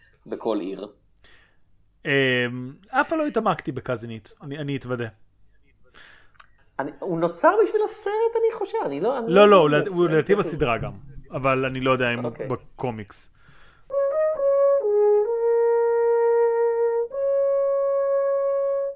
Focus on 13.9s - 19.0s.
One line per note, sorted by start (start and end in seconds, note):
13.90 14.11 C#5
14.11 14.34 D#5
14.36 14.81 C#5
14.81 15.24 G#4
15.24 17.09 A#4
17.11 18.95 C#5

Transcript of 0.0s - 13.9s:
בכל עיר. אמ, אף פעם לא התעמקתי בקאזנית, אני אני אתוודה. אני, הוא נוצר בשביל הסרט, אני חושב, אני לא... אני לא, לא. לדעתי- הוא לדעתי בסדרה גם, אבל אני לא יודע אם הוא אוקיי. בקומיקס.